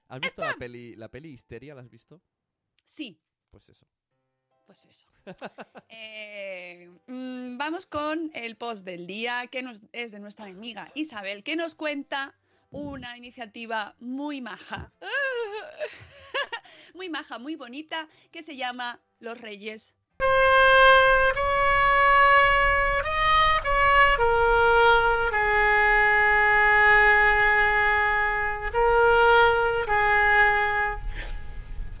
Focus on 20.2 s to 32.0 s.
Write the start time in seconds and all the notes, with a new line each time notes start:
20.20 C5
21.35 C#5
23.03 D#5
23.64 C#5
24.18 A#4
25.31 G#4
28.73 A#4
29.87 G#4